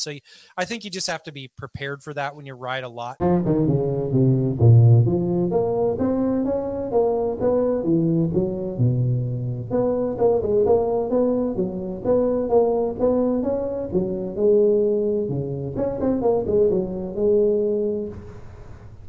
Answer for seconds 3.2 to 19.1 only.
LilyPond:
\new Staff \with { instrumentName = "tuba" } { \time 4/4 \tempo 4 = 129 f8 dis8 cis4 c4 ais,4 | f4 ais4 c'4 cis'4 | ais4 b4 e4 fis4 | b,2 b4 ais8 gis8 |
ais4 b4 fis4 b4 | ais4 b4 cis'4 fis4 | gis2 cis4 cis'8 c'8 | ais8 gis8 fis4 gis2 | }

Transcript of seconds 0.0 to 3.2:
So you, I think you just have to be prepared for that when you ride a lot